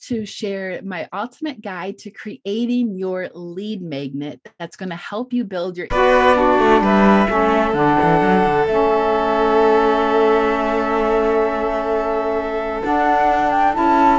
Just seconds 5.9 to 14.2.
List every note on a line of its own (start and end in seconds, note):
5.90 6.58 B3
5.90 6.34 F#4
5.90 6.37 B4
5.90 6.83 D5
6.34 7.26 D4
6.34 6.83 F#4
6.58 6.80 A3
6.80 7.26 G3
6.80 7.29 B4
6.80 7.73 E5
7.27 7.73 A3
7.27 7.73 C#4
7.27 14.19 A4
7.73 7.96 D3
7.73 8.66 D4
7.73 8.66 F#5
8.02 8.20 E3
8.20 8.43 F#3
8.45 8.67 D3
8.66 12.83 A3
8.66 12.83 C#4
8.66 12.81 E5
12.83 13.73 D4
12.83 13.76 D4
12.83 13.50 F#5
13.50 13.73 G5
13.73 14.19 C#4
13.73 14.19 E4
13.73 14.19 A5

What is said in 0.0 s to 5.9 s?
to share my ultimate guide to creating your lead magnet that's going to help you build your